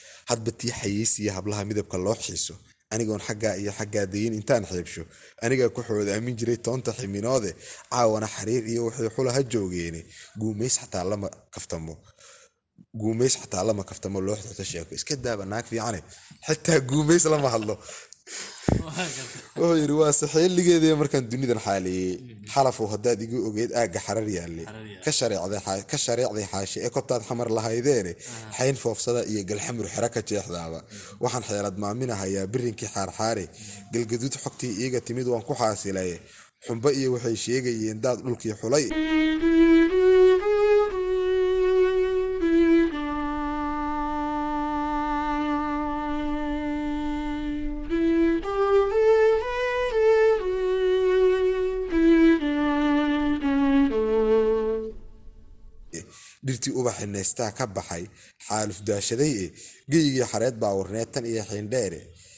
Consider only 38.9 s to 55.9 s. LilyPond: \new Staff \with { instrumentName = "viola" } { \time 4/4 \tempo 4 = 120 dis'4 e'4 fis'4 gis'4 | fis'2. e'4 | d'1~ | d'1~ |
d'2 e'4 g'4 | a'4 b'4 a'4 fis'4~ | fis'2 e'4 d'4~ | d'4 cis'4 a2 | }